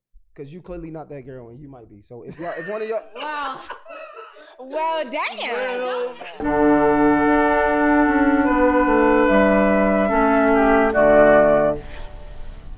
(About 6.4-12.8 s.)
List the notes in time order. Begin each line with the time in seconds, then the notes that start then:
6.40 D3 D4 A4 F#5
7.25 D4
8.07 C#4
8.44 B3 B4
8.85 A3
9.27 G3 E5
10.08 A3 C#4 A4
10.54 G4
10.92 D3 A3 F#4 D5